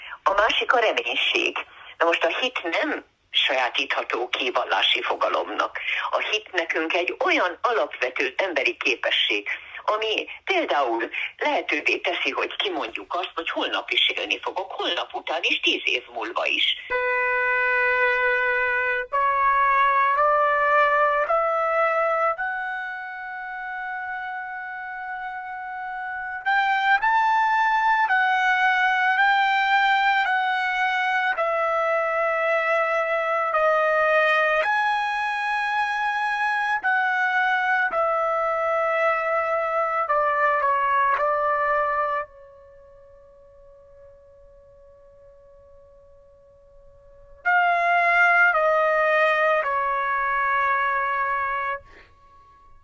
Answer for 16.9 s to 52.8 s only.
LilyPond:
\new Staff \with { instrumentName = "trumpet" } { \time 4/4 \tempo 4 = 55 b'2 cis''4 d''4 | e''4 fis''2.~ | fis''8. g''8 a''4 fis''4 g''8.~ | g''16 fis''4 e''2 dis''8.~ |
dis''16 gis''2 fis''4 e''8.~ | e''4~ e''16 d''8 cis''8 d''4 cis''8.~ | cis''1 | f''4 dis''4 cis''2 | }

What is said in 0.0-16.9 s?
a másik a reménység. Na most a hit nem sajátítható kivallási fogalomnak. A hit nekünk egy olyan alapvető emberi képesség, ami például lehetővé teszi, hogy kimondjuk azt, hogy holnap is élni fogok, holnap után is, tíz év múlva is.